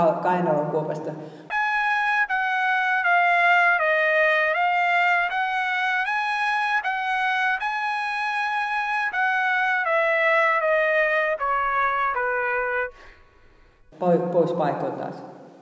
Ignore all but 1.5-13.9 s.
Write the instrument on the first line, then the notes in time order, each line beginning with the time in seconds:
trumpet
1.50 G#5
2.29 F#5
3.04 F5
3.79 D#5
4.53 F5
5.29 F#5
6.05 G#5
6.83 F#5
7.60 G#5
9.12 F#5
9.85 E5
10.60 D#5
11.39 C#5
12.14 B4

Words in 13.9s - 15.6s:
pois paikoiltaan.